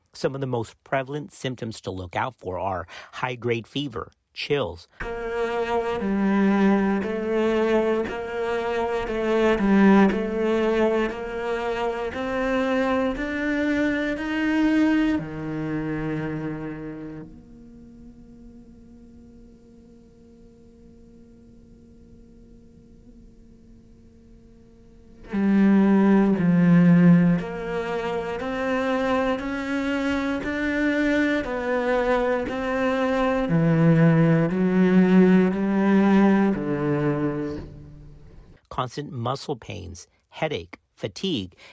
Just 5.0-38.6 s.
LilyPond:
\new Staff \with { instrumentName = "cello" } { \time 4/4 \tempo 4 = 59 ais4 g4 a4 ais4 | a8 g8 a4 ais4 c'4 | d'4 dis'4 dis2 | ais1~ |
ais1 | g4 f4 ais4 c'4 | cis'4 d'4 b4 c'4 | e4 fis4 g4 d4 | }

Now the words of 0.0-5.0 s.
Some of the most prevalent symptoms to look out for are high grade fever, chills,